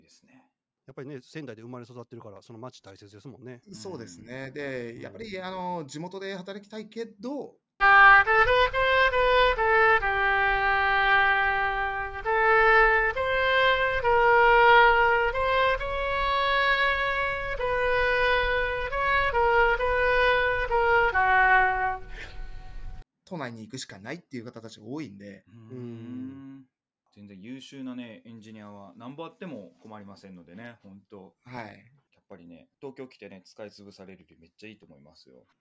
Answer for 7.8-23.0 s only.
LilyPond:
\new Staff \with { instrumentName = "oboe" } { \time 4/4 \tempo 4 = 135 g'4 a'8 b'8 c''4 b'4 | a'4 g'2.~ | g'2 a'2 | c''2 ais'2~ |
ais'4 c''4 cis''2~ | cis''2 b'2~ | b'4 cis''4 ais'4 b'4~ | b'4 ais'4 fis'2 | }